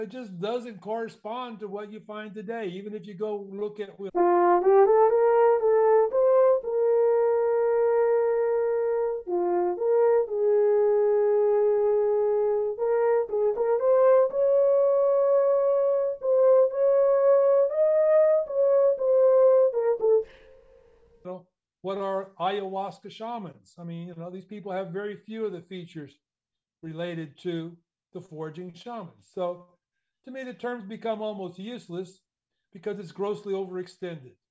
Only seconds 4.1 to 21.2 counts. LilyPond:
\new Staff \with { instrumentName = "horn" } { \time 4/4 \tempo 4 = 119 f'4 g'8 a'8 ais'4 a'4 | c''4 ais'2.~ | ais'2~ ais'16 f'4 ais'8.~ | ais'16 gis'2.~ gis'8.~ |
gis'4~ gis'16 ais'4 gis'8 ais'8 c''8.~ | c''16 cis''2.~ cis''8. | c''4 cis''2 dis''4~ | dis''8 cis''4 c''4. ais'8 a'8 | }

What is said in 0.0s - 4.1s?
know, it just doesn't correspond to what you find today. Even if you go look at, you